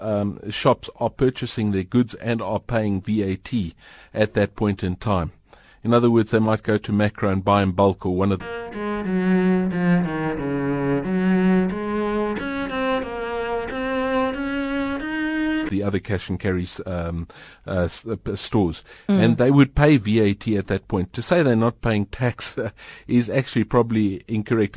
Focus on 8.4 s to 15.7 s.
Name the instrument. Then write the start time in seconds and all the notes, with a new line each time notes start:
cello
8.40 A#3
8.73 G#3
9.04 F#3
9.72 F3
10.04 D#3
10.38 C#3
11.03 F#3
11.71 G#3
12.38 C#4
12.69 C4
13.02 A#3
13.70 C4
14.34 C#4
15.00 D#4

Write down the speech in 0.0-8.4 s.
um, shops are purchasing their goods and are paying VAT at that point in time. In other words, they might go to Makro and buy in bulk or one of